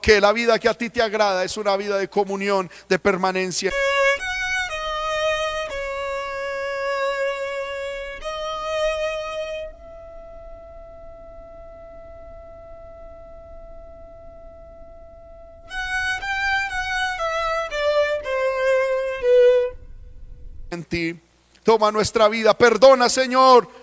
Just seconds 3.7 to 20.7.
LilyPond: \new Staff \with { instrumentName = "violin" } { \time 4/4 \tempo 4 = 120 cis''4 fis''4 dis''2 | cis''1~ | cis''4 dis''2. | e''1~ |
e''1~ | e''1 | fis''4 g''4 fis''4 e''4 | d''4 c''2 b'4 | }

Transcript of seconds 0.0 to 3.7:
que la vida que a ti te agrada es una vida de comunión, de permanencia